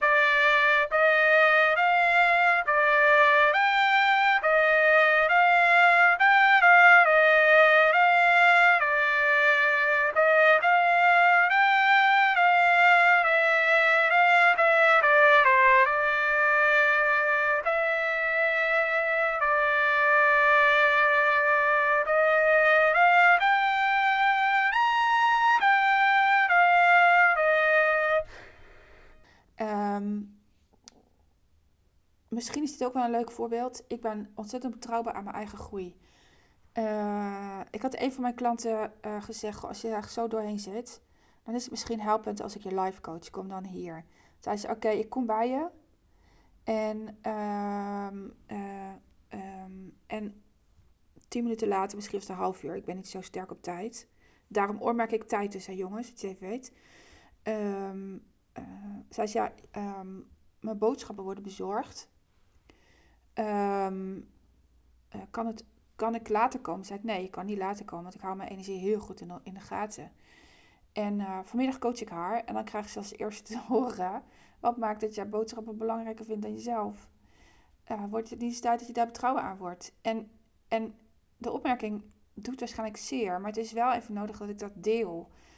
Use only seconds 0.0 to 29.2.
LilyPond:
\new Staff \with { instrumentName = "trumpet" } { \time 4/4 \tempo 4 = 68 d''4 dis''4 f''4 d''4 | g''4 dis''4 f''4 g''8 f''8 | dis''4 f''4 d''4. dis''8 | f''4 g''4 f''4 e''4 |
f''8 e''8 d''8 c''8 d''2 | e''2 d''2~ | d''4 dis''4 f''8 g''4. | ais''4 g''4 f''4 dis''4 | }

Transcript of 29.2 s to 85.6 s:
Um, misschien is dit ook wel een leuk voorbeeld. Ik ben ontzettend betrouwbaar aan mijn eigen groei. Uh, ik had een van mijn klanten uh, gezegd: als je er zo doorheen zit, dan is het misschien helpend als ik je life coach. Kom dan hier. Zei ze: Oké, ik kom bij je. En, um, en tien minuten later, misschien was een half uur. Ik ben niet zo sterk op tijd. Daarom oormerk ik tijd hè jongens, dat je even weet. Um, uh, zei ja, um, mijn boodschappen worden bezorgd. Um, kan, het, kan ik later komen? Zei nee, ik kan niet later komen, want ik hou mijn energie heel goed in de, in de gaten. En uh, vanmiddag coach ik haar en dan krijg ik zelfs eerst te horen... wat maakt dat jij boodschappen belangrijker vindt dan jezelf? Uh, wordt het niet tijd dat je daar betrouwen aan wordt? En, en de opmerking doet waarschijnlijk zeer, maar het is wel even nodig dat ik dat deel.